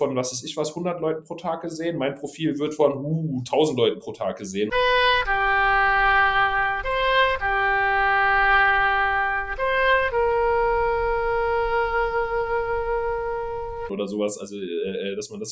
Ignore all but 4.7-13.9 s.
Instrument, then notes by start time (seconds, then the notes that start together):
oboe
4.71 B4
5.25 G4
6.84 C5
7.40 G4
9.57 C5
10.12 A#4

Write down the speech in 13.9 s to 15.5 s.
oder sowas. Also, äh, äh, dass man das